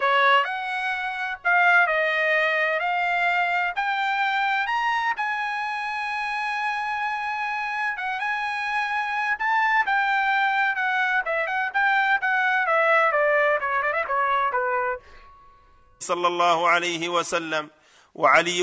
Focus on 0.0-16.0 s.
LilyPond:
\new Staff \with { instrumentName = "trumpet" } { \time 4/4 \tempo 4 = 128 cis''4 fis''2 f''4 | dis''2 f''2 | g''2 ais''4 gis''4~ | gis''1~ |
gis''4 fis''8 gis''2~ gis''8 | a''4 g''2 fis''4 | e''8 fis''8 g''4 fis''4 e''4 | d''4 cis''8 d''16 e''16 cis''4 b'4 | }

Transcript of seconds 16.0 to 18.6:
صلى الله عليه وسلم وعلي